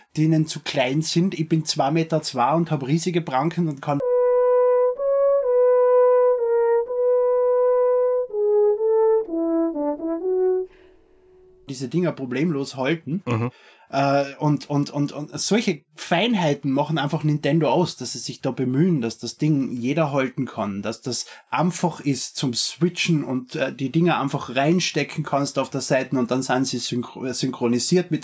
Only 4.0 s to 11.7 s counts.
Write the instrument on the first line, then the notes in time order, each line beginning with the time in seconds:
horn
4.00 B4
4.96 C#5
5.42 B4
6.38 A#4
6.86 B4
8.29 G#4
8.77 A4
9.27 E4
9.73 D4
9.99 E4
10.20 F#4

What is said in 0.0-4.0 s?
denen zu klein sind, ich bin zwei Meter zwei und habe riesige Pranken und kann